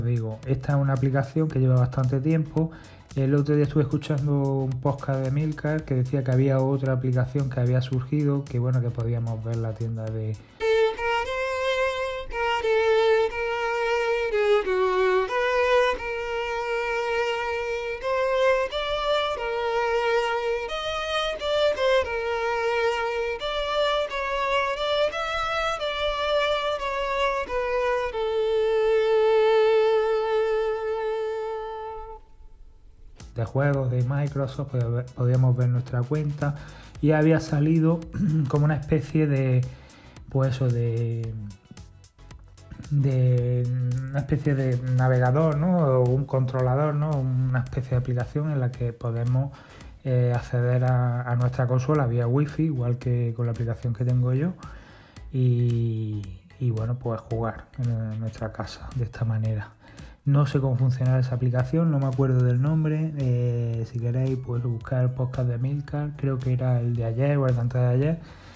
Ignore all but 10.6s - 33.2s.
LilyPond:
\new Staff \with { instrumentName = "violin" } { \time 4/4 \tempo 4 = 89 a'8 ais'8 c''4. ais'8 a'4 | ais'4. gis'8 fis'4 b'4 | ais'2. c''4 | d''4 ais'2 dis''4 |
d''8 c''8 ais'2 d''4 | cis''4 d''8 e''4 d''4. | cis''4 b'4 a'2~ | a'1 | }